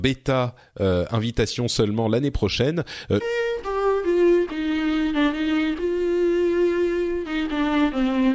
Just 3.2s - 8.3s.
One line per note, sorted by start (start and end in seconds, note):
3.20 3.62 A#4
3.63 4.04 G4
4.04 4.46 F4
4.50 5.14 D#4
5.14 5.32 D4
5.32 5.75 D#4
5.78 7.26 F4
7.26 7.47 D#4
7.50 7.91 D4
7.91 8.34 C4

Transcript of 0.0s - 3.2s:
bêta euh, invitation seulement l'année prochaine. Euh,